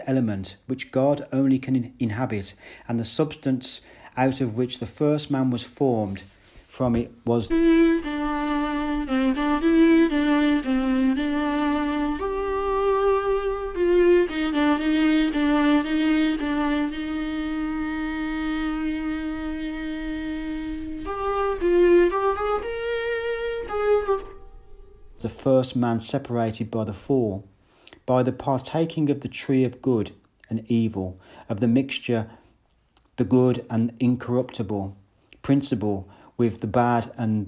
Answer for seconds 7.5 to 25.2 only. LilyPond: \new Staff \with { instrumentName = "viola" } { \time 4/4 \tempo 4 = 115 e'4 d'2 c'8 d'8 | e'4 d'4 c'4 d'4~ | d'4 g'2. | f'4 dis'8 d'8 dis'4 d'4 |
dis'4 d'4 dis'2~ | dis'1~ | dis'2 g'4 f'4 | g'8 gis'8 ais'2 gis'8. g'16 | }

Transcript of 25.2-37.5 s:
the first man separated by the fall, by the partaking of the tree of good and evil, of the mixture the good and incorruptible principle with the bad and